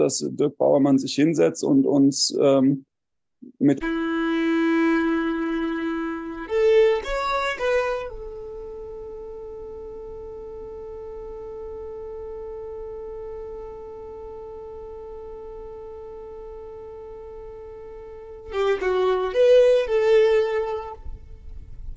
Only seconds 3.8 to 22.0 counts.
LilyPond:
\new Staff \with { instrumentName = "violin" } { \time 4/4 \tempo 4 = 112 e'1~ | e'4 a'4 cis''4 b'4 | a'1~ | a'1~ |
a'1~ | a'1~ | a'2.~ a'8 g'8 | fis'4 b'4 a'2 | }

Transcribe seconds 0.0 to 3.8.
dass Dirk Bauermann sich hinsetzt und uns ähm, mit